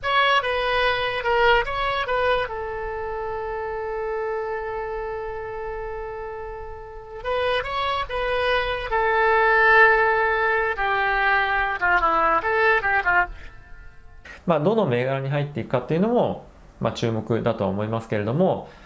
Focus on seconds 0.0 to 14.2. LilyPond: \new Staff \with { instrumentName = "oboe" } { \time 4/4 \tempo 4 = 145 cis''4 b'2 ais'4 | cis''4 b'4 a'2~ | a'1~ | a'1~ |
a'4. b'4 cis''4 b'8~ | b'4. a'2~ a'8~ | a'2 g'2~ | g'8 f'8 e'4 a'4 g'8 f'8 | }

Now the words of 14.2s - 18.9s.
まあ、どの銘柄に入っていくかっていうのも、まあ、注目だとは思いますけれども、